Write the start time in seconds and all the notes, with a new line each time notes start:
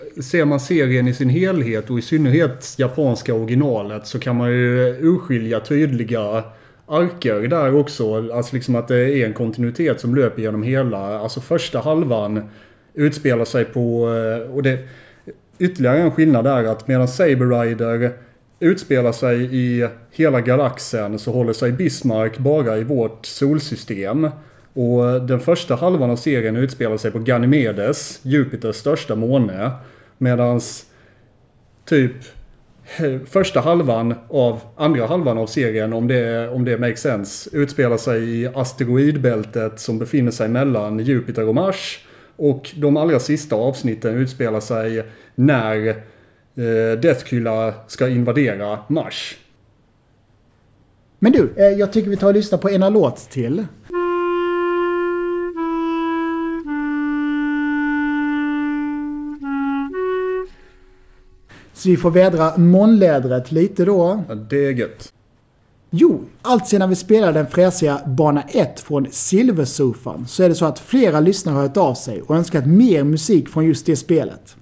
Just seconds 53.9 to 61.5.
53.90 F4
55.53 E4
56.63 D4
59.39 C#4
59.90 F#4